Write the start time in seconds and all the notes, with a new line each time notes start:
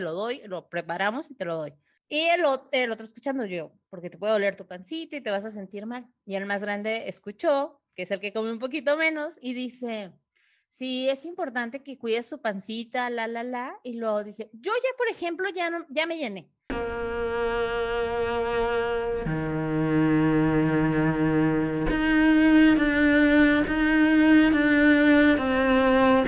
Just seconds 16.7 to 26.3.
16.70 A#3
19.25 D#3
21.89 D#4
22.76 D4
23.67 D#4
24.52 D4
25.37 C4